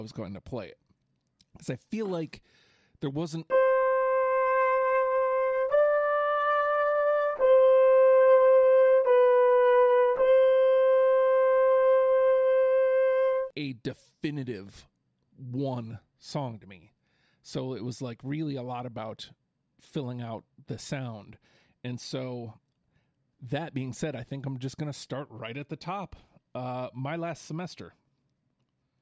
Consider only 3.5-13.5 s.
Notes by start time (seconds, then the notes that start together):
3.50 C5
5.70 D5
7.39 C5
9.05 B4
10.17 C5